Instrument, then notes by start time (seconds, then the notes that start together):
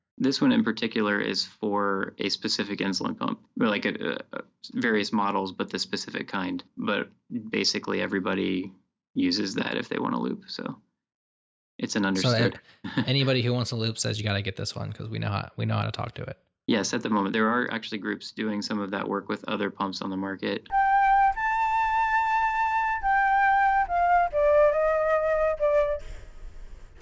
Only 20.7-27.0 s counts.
flute
20.70 G5
21.35 A5
23.01 G5
23.87 F5
24.32 D5
24.72 D#5
25.59 D5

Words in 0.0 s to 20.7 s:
this one in particular is for a specific insulin pump like a, a, various models but the specific kind but basically everybody uses that if they want to loop so it's an understood so anybody who wants a loop says you got to get this one because we know how we know how to talk to it Yes, at the moment there are actually groups doing some of that work with other pumps on the market.